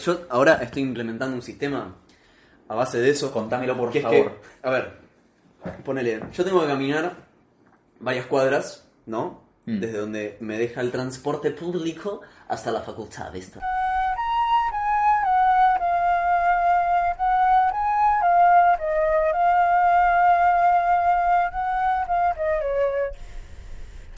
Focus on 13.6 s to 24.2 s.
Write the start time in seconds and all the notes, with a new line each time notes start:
13.60 F#5
14.16 A#5
14.71 G#5
15.23 F#5
15.79 F5
17.16 F#5
17.71 G#5
18.21 F5
18.78 D#5
19.32 F5
21.51 F#5
22.07 F5
22.36 D#5
22.60 C#5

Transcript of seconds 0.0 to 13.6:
Yo ahora estoy implementando un sistema a base de eso. Contámelo por que es favor. que, a ver, ponele, yo tengo que caminar varias cuadras, ¿no? Mm. Desde donde me deja el transporte público hasta la facultad, ¿viste?